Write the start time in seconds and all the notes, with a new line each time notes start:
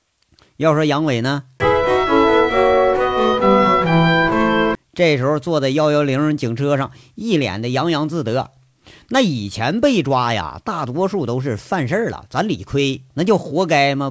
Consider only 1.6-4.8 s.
1.60 E4 G#4 B4 E5
1.84 D#4 F#4
2.06 C#4 E4 A4
2.27 B3
2.49 A#3 F#4 C#5
2.94 B3 B4 D#5
3.16 A3
3.37 G3 B3 E5
3.63 F#3
3.83 E3 E4 G5
4.28 A3 A4 C5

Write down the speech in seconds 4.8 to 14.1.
这时候坐在幺幺零警车上，一脸的洋洋自得。那以前被抓呀，大多数都是犯事儿了，咱理亏，那就活该吗？